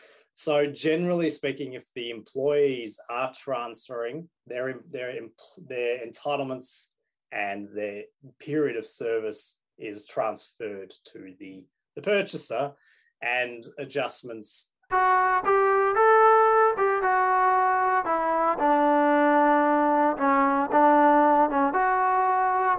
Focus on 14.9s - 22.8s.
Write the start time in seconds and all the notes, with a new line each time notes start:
14.91 F#4
15.45 G4
15.95 A4
16.77 G4
17.02 F#4
18.05 E4
18.58 D4
20.17 C#4
20.72 D4
21.50 C#4
21.73 F#4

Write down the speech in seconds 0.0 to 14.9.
So generally speaking, if the employees are transferring their their their entitlements and their period of service is transferred to the the purchaser, and adjustments